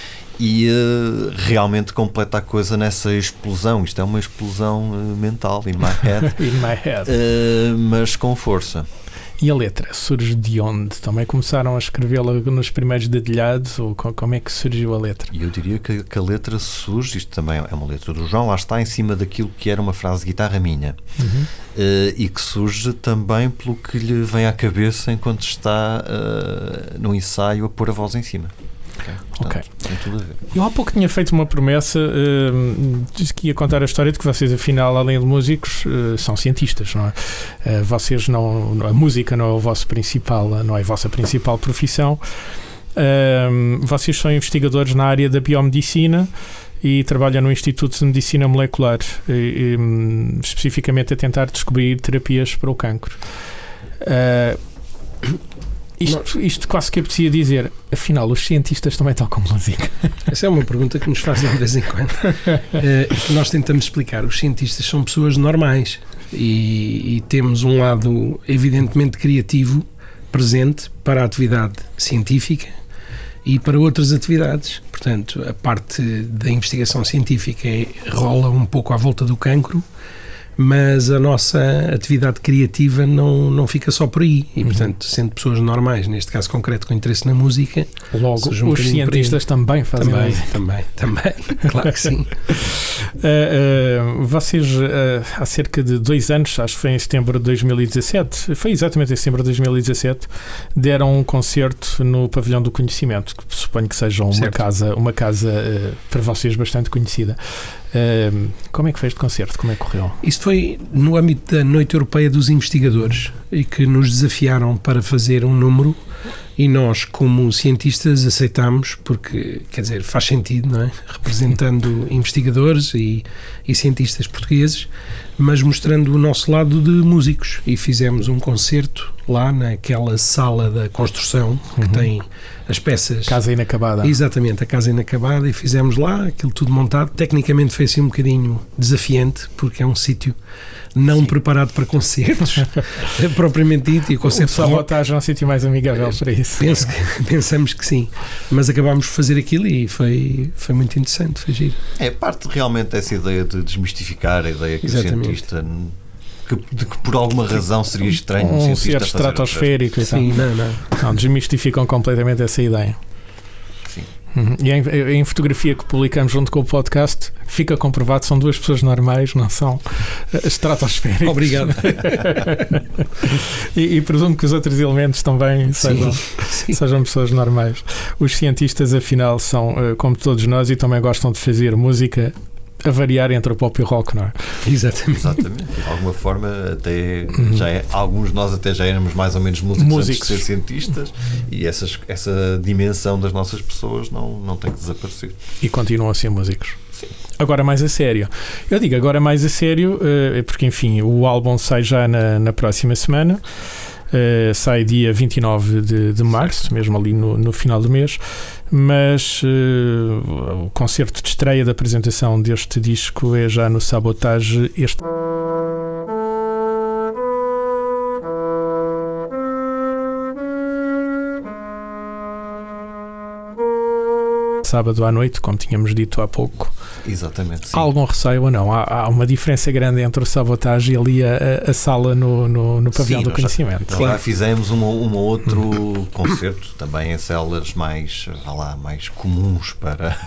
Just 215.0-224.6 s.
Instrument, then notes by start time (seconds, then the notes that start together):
bassoon
215.00 E3
216.06 A3
217.13 B3
218.21 E3
219.29 C4
220.34 C#4
221.43 G#3
223.56 A#3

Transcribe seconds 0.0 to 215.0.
e uh, realmente completa a coisa nessa explosão. Isto é uma explosão uh, mental, in my head, in my head. Uh, mas com força. E a letra surge de onde? Também começaram a escrevê-la nos primeiros dedilhados? Ou como é que surgiu a letra? Eu diria que, que, a letra surge, isto também é uma letra do João, lá está em cima daquilo que era uma frase de guitarra minha. Uhum. Uh, e que surge também pelo que lhe vem à cabeça enquanto está uh, no ensaio a pôr a voz em cima. Ok. Eu há pouco tinha feito uma promessa, uh, disse que ia contar a história de que vocês, afinal, além de músicos, uh, são cientistas, não é? Uh, vocês não. A música não é o vosso principal, não é a vossa principal profissão. Uh, vocês são investigadores na área da biomedicina e trabalham no Instituto de Medicina Molecular, e, e, um, especificamente a tentar descobrir terapias para o cancro. Uh, isto, isto quase que apetecia dizer, afinal, os cientistas também tocam música. Essa é uma pergunta que nos fazem de vez em quando. Uh, nós tentamos explicar, os cientistas são pessoas normais e, e temos um lado evidentemente criativo presente para a atividade científica e para outras atividades. Portanto, a parte da investigação científica é, rola um pouco à volta do cancro mas a nossa atividade criativa não, não fica só por aí. E, uhum. portanto, sendo pessoas normais, neste caso concreto com interesse na música, logo um os cientistas também fazem também, música. Também, também, claro que sim. uh, uh, vocês, uh, há cerca de dois anos, acho que foi em setembro de 2017, foi exatamente em setembro de 2017, deram um concerto no Pavilhão do Conhecimento, que suponho que seja uma certo. casa, uma casa para vocês bastante conhecida como é que foi este concerto? Como é que correu? Isto foi no âmbito da Noite Europeia dos Investigadores e que nos desafiaram para fazer um número e nós, como cientistas, aceitamos porque, quer dizer, faz sentido, não é? Representando investigadores e, e cientistas portugueses, mas mostrando o nosso lado de músicos e fizemos um concerto lá naquela sala da construção que uhum. tem as peças. Casa inacabada. Exatamente, a casa inacabada e fizemos lá aquilo tudo montado. Tecnicamente foi assim um bocadinho desafiante porque é um sítio não Sim. preparado para concertos, propriamente dito. E o concerto o sabotagem é um sítio mais amigável para isso. Penso que, pensamos que sim, mas acabámos de fazer aquilo e foi, foi muito interessante, foi giro. É parte realmente dessa ideia de desmistificar a ideia que Exatamente. o cientista que, de que por alguma razão seria estranho um, um ser estratosférico e Sim, não, não. não, desmistificam completamente essa ideia. Uhum. E em, em, fotografia que publicamos junto com o podcast, fica comprovado são duas pessoas normais, não são uh, estratosféricas. Obrigado. e, e, presumo que os outros elementos também sejam, sim, sejam pessoas normais. Os cientistas, afinal, são uh, como todos nós e também gostam de fazer música a variar entre o pop e o rock, não é? Exatamente. Exatamente. De alguma forma, até uhum. já é, alguns de nós até já éramos mais ou menos músicos, músicos. antes de ser cientistas e essas, essa dimensão das nossas pessoas não, não tem que desaparecer. E continuam a ser músicos. Sim. Agora mais a sério. Eu digo agora mais a sério, uh, porque enfim, o álbum sai já na, na próxima semana. Uh, sai dia 29 de, de março, mesmo ali no, no final do mês mas uh, o concerto de estreia da apresentação deste disco é já no Sabotage este